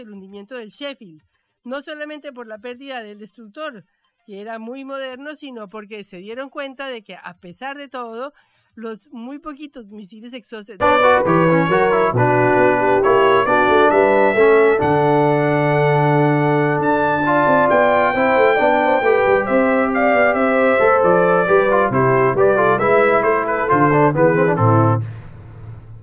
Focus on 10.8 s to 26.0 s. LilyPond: <<
  \new Staff \with { instrumentName = "trumpet" } { \time 4/4 \tempo 4 = 135 d''4 cis''2 b'4~ | b'4 cis''4 d''4 e''4~ | e''4 fis''2.~ | fis''4. a''2 g''8~ |
g''2.~ g''8 e''8~ | e''8 f''4 e''4. d''4~ | d''4 c''4 d''4 e''4 | c''8 b'8 c''4 b'4 a'4 | }
  \new Staff \with { instrumentName = "horn" } { \time 4/4 cis''8 b'4. ais'4 fis'4~ | fis'8 g'4. fis'4 b'4 | a'1~ | a'2~ a'8 d''4.~ |
d''8 c''4 d''8 c''8 b'4 c''8~ | c''8 d''4 c''2~ c''8 | b'4 g'4 b'8 a'8 b'4 | a'2 gis'4 e'4 | }
  \new Staff \with { instrumentName = "trombone" } { \time 4/4 d'8 fis'8 g'8 cis'8 fis'8 e'8 d'4~ | d'4 e'4 d'2 | cis'4 d'2.~ | d'2~ d'8 f'4.~ |
f'8 e'4 d'4 g'4.~ | g'2~ g'8 a'4. | g'8 f'8 e'4 g'8 f'8 e'4~ | e'4 f'8 d'8 b8 c'16 d'16 c'4 | }
  \new Staff \with { instrumentName = "tuba" } { \time 4/4 b4 e4 fis4 b,4 | b4 ais4 b8 a8 g4 | a4 d2.~ | d4. d'4. c'8 b8~ |
b8 c'8 a8 b4 a8 g8 c'8~ | c'4 b8 c'4 a8 f4 | g4 c4 g4 gis4 | a4 d4 e4 a,4 | }
>>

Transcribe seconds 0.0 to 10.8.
el hundimiento del Sheffield, no solamente por la pérdida del destructor, que era muy moderno, sino porque se dieron cuenta de que a pesar de todo, los muy poquitos misiles Exocet